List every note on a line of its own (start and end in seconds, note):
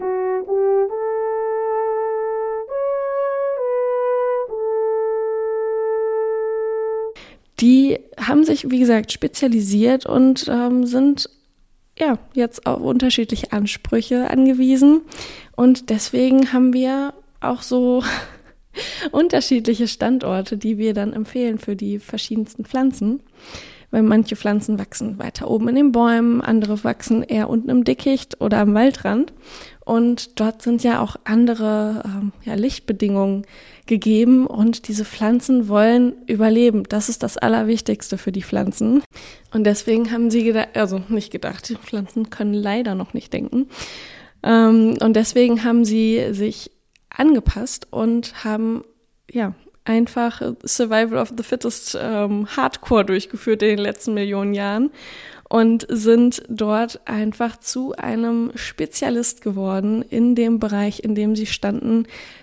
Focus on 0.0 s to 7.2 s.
0.00 0.44 F#4
0.47 0.89 G4
0.89 2.68 A4
2.68 3.57 C#5
3.57 4.47 B4
4.49 7.16 A4